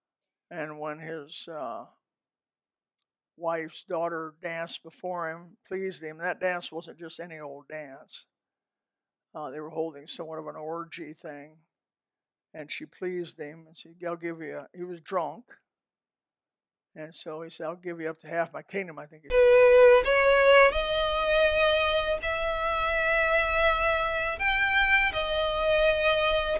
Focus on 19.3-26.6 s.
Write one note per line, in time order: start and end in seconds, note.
19.30 20.03 B4
20.04 20.71 C#5
20.71 22.18 D#5
22.22 24.39 E5
24.39 25.12 G5
25.12 26.59 D#5